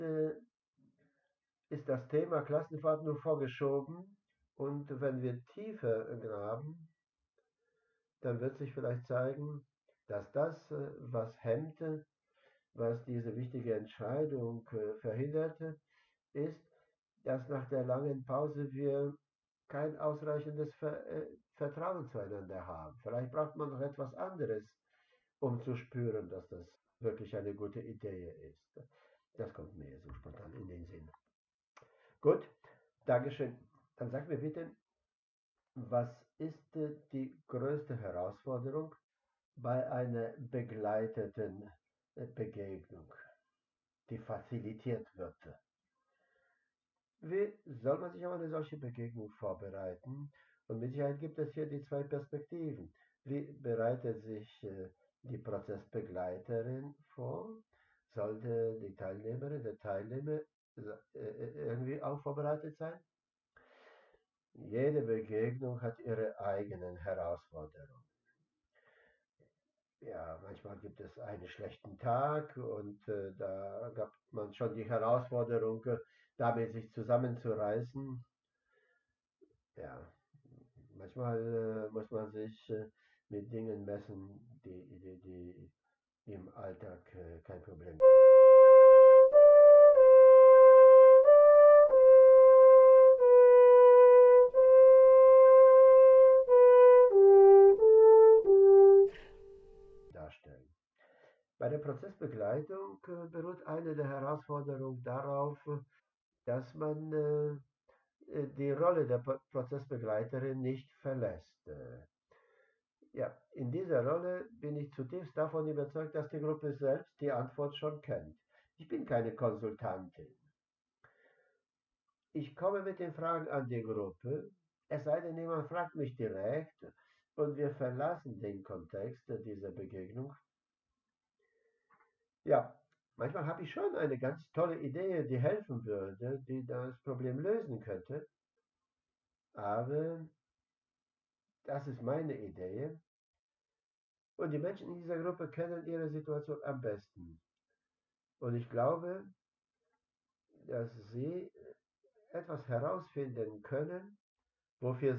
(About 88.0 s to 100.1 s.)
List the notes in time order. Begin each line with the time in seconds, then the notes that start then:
88.00 C5
89.32 D5
89.95 C5
91.24 D5
91.90 C5
93.18 B4
94.54 C5
96.48 B4
97.10 G4
97.78 A4
98.45 G4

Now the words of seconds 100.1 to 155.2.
darstellen. Bei der Prozessbegleitung äh, beruht eine der Herausforderungen darauf, dass man die Rolle der Prozessbegleiterin nicht verlässt. Ja, in dieser Rolle bin ich zutiefst davon überzeugt, dass die Gruppe selbst die Antwort schon kennt. Ich bin keine Konsultantin. Ich komme mit den Fragen an die Gruppe, es sei denn, jemand fragt mich direkt und wir verlassen den Kontext dieser Begegnung. Ja, manchmal habe ich schon eine ganz tolle Idee, die helfen würde, die das Problem lösen könnte. Aber das ist meine Idee. Und die Menschen in dieser Gruppe kennen ihre Situation am besten. Und ich glaube, dass sie etwas herausfinden können, wofür